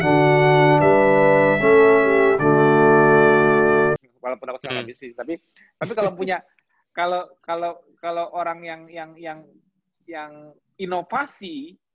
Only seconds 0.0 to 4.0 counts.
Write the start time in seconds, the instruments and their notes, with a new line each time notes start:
0.00 tuba D3, trombone D4, horn F#4, trumpet F#5
0.79 tuba G3, horn B4, trumpet E5
1.58 tuba A3, trombone C#4, horn A4
2.02 horn G4
2.38 tuba D3, trombone A3, horn F#4, trumpet D5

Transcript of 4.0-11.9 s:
walaupun aku sekarang Hmm. bisnis tapi tapi kalau punya kalau kalau kalau orang yang yang yang yang inovasi